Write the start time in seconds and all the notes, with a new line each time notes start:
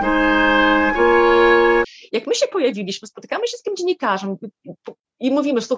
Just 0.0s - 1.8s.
0.00 G#3 D#4 C5 G#5
0.94 A#3 F4 C#5